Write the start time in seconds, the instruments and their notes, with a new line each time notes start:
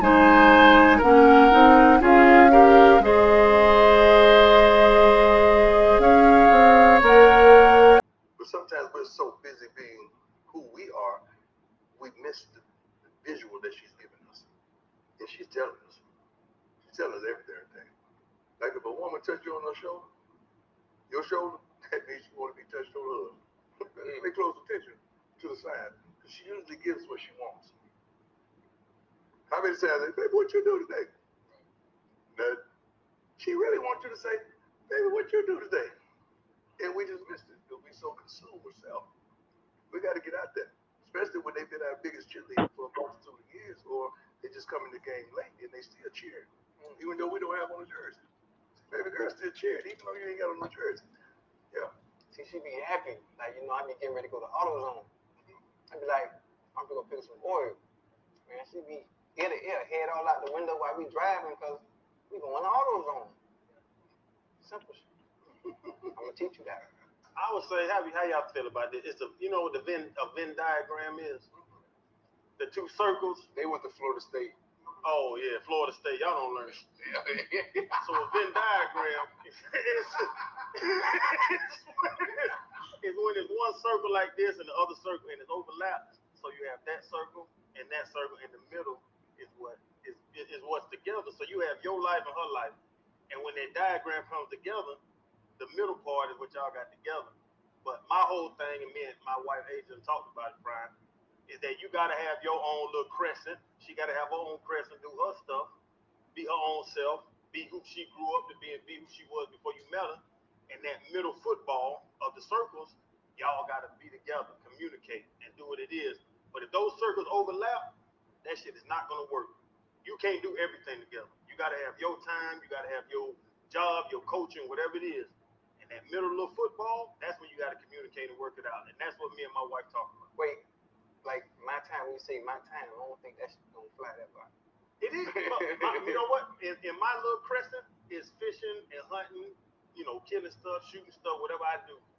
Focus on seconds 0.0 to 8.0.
0.00 bassoon G#3, clarinet D#4, oboe C5, flute G#5
0.97 bassoon A#3, clarinet C#4, oboe A#4, flute F#5
1.51 bassoon C4, clarinet D#4
2.00 bassoon C#4, clarinet F4, oboe G#4, flute F5
2.50 clarinet G4, oboe A#4
2.99 bassoon G#3, clarinet G#4, oboe C5, flute D#5
5.98 bassoon C#4, oboe C#5, flute F5
6.51 bassoon C4
7.01 bassoon A#3, clarinet A#4, flute F#5